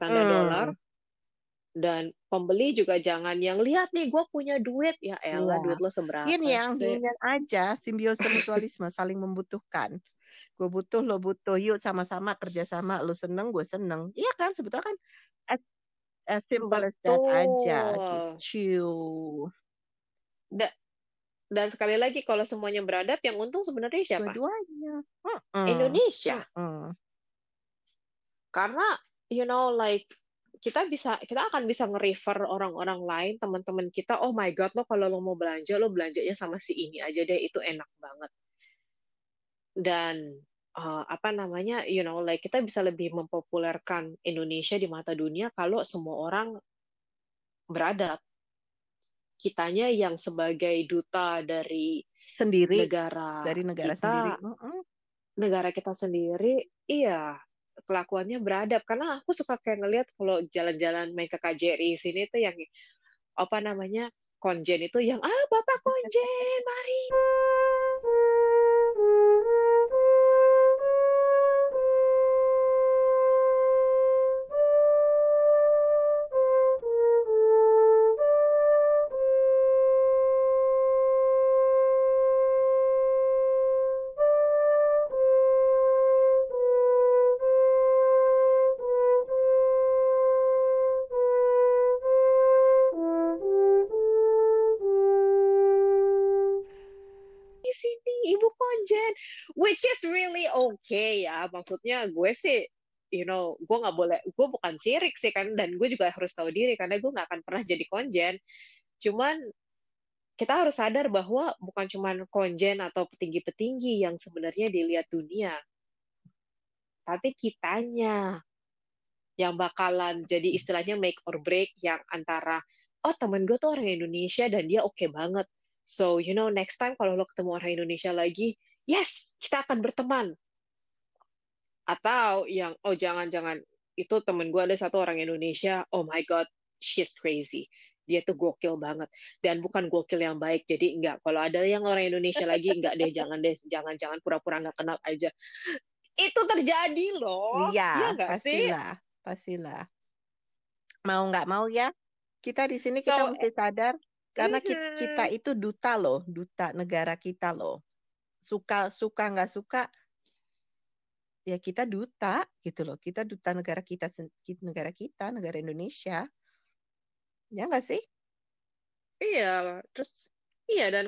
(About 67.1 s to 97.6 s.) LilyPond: \new Staff \with { instrumentName = "horn" } { \time 4/4 \tempo 4 = 65 c''4 ais'4 gis'8 ais'8 c''4 | cis''4 c''2. | d''2 c''8 ais'8 a'4 | d''4 c''2.~ |
c''2~ c''8 d''4 c''8~ | c''4 b'4 c''4. b'8 | c''2 b'4 c''4 | e'8 g'8 a'4 g'2 | }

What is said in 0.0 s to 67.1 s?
tanda Mm-mm. dolar dan pembeli juga jangan yang lihat nih gue punya duit ya elah Iya. duit lo seberapa Yin yang yang aja, simbiosi mutualisme, saling membutuhkan. Gue butuh, lo butuh, yuk sama-sama kerjasama, lo seneng, gue seneng. Iya kan, sebetulnya kan as, as simple as that aja gitu. Da- dan sekali lagi kalau semuanya beradab yang untung sebenarnya siapa Dua-duanya. Mm-mm. Indonesia Mm-mm. karena you know like kita bisa kita akan bisa nge-refer orang-orang lain teman-teman kita oh my god lo kalau lo mau belanja lo belanjanya sama si ini aja deh itu enak banget dan uh, apa namanya you know like kita bisa lebih mempopulerkan Indonesia di mata dunia kalau semua orang beradab kitanya yang sebagai duta dari Sendiri, negara dari negara kita sendiri. Negara kita sendiri, iya kelakuannya beradab. Karena aku suka kayak ngelihat kalau jalan-jalan main ke KJRI sini tuh yang apa namanya konjen itu yang ah bapak konjen, mari